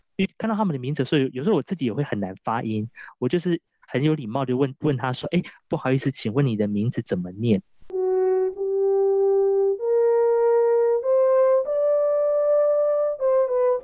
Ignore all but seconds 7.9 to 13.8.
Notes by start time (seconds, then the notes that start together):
7.90 F#4
8.56 G4
9.79 A#4
11.02 C5
11.65 D5
13.19 C5
13.48 B4